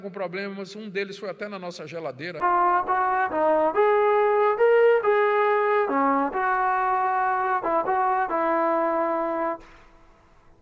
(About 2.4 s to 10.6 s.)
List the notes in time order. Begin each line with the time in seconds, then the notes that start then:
2.40 F4
2.87 F#4
3.31 D#4
3.74 G#4
4.58 A#4
5.03 G#4
5.88 C#4
6.33 F#4
7.63 E4
7.86 F#4
8.29 E4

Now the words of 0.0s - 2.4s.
com problemas. Um deles foi até na nossa geladeira,